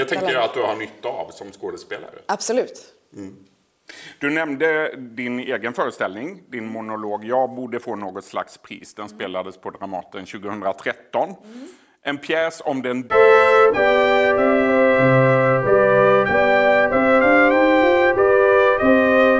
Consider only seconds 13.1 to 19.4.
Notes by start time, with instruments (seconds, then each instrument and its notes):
13.10 tuba A3, trombone A4, horn C5, trumpet E5
13.72 tuba B3, trombone G4, horn D5, trumpet G5
14.36 tuba C4, trumpet E5
14.67 horn C5
14.98 tuba C3
15.61 tuba G3, horn B4, trumpet D5
16.25 tuba B3, horn D5, trumpet G5
16.90 tuba C4, horn C5, trumpet E5
17.20 tuba D4, trumpet F5
17.50 tuba D#4, trumpet G5
17.82 tuba F4
18.14 tuba G4, horn B4, trumpet D5
18.77 tuba C4, horn C5, trumpet D#5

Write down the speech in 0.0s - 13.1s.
tänker jag att du har nytta av som skådespelare? Absolut. Mm. Du nämnde din egen föreställning, din monolog Jag borde få något slags pris. Den spelades på Dramaten 2013. Mm. En pjäs om den